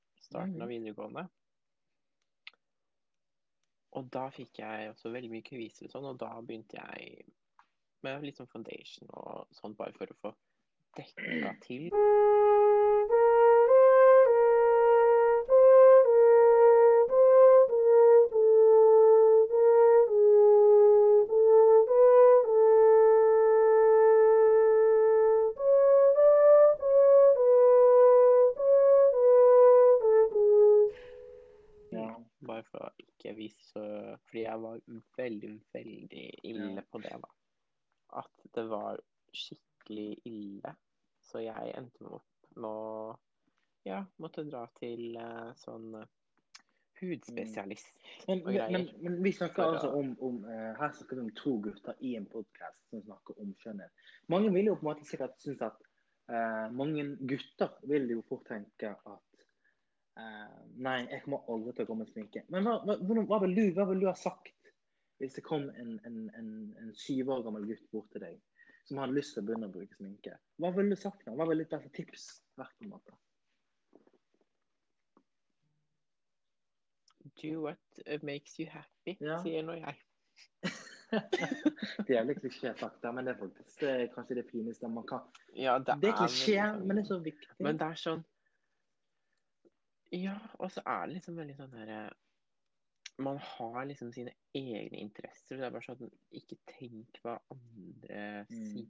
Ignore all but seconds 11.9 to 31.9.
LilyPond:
\new Staff \with { instrumentName = "horn" } { \time 4/4 \tempo 4 = 101 gis'2 ais'4 c''4 | ais'2 c''4 ais'4~ | ais'8. c''4 ais'4 a'4~ a'16~ | a'8. ais'4 gis'2 a'16~ |
a'8. b'4 a'2~ a'16~ | a'2. cis''4 | d''4 cis''4 b'2 | cis''4 b'4. a'8 gis'4 | }